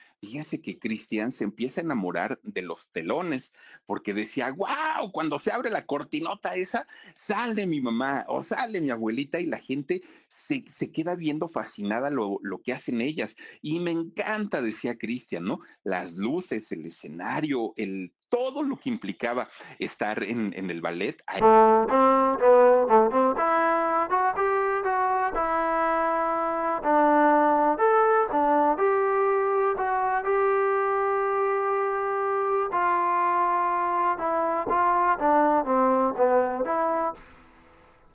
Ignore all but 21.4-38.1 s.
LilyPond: \new Staff \with { instrumentName = "trombone" } { \time 4/4 \tempo 4 = 122 a4 c'4 b4 a8 c'8 | e'4. fis'8 g'4 fis'4 | e'2. d'4~ | d'4 a'4 d'4 g'4~ |
g'4 fis'4 g'2~ | g'2. f'4~ | f'2 e'4 f'4 | d'4 c'4 b4 e'4 | }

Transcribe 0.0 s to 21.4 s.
fíjense que Cristian se empieza a enamorar de los telones, porque decía, wow, cuando se abre la cortinota esa, sale mi mamá o sale mi abuelita y la gente se, se queda viendo fascinada lo, lo, que hacen ellas. Y me encanta, decía Cristian, ¿no? Las luces, el escenario, el todo lo que implicaba estar en, en el ballet, a